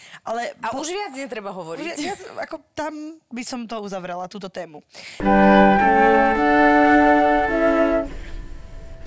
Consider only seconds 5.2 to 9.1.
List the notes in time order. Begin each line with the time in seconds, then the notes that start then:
5.20 G3 D4 B4 G5
5.79 A3 C#4 A4
6.35 D4 F#5
7.48 C#4 E4 E5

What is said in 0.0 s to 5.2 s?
ale... A už viac netreba hovoriť. Ja, ja, ako tam by som to uzavrela, túto tému.